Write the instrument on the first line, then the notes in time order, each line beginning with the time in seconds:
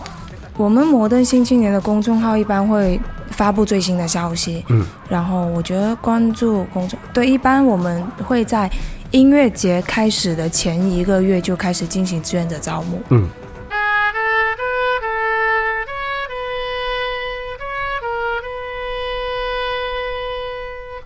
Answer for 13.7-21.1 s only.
oboe
13.70 G#4
14.13 A4
14.58 B4
15.01 A4
15.86 C#5
16.28 B4
17.59 C#5
18.01 A#4
18.41 B4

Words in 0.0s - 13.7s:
我们摩登新青年的公众号一般会发布最新的消息，嗯，然后我觉得关注公众对，一般我们会在音乐节开始的前一个月就开始进行志愿者招募，嗯，